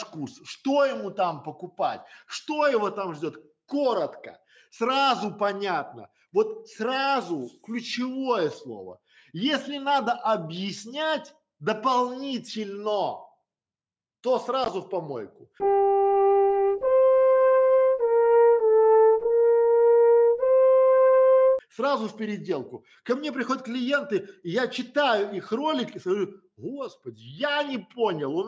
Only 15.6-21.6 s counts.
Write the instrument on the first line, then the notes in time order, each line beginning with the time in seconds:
horn
15.60 G4
16.81 C5
17.99 A#4
18.59 A4
19.21 A#4
20.38 C5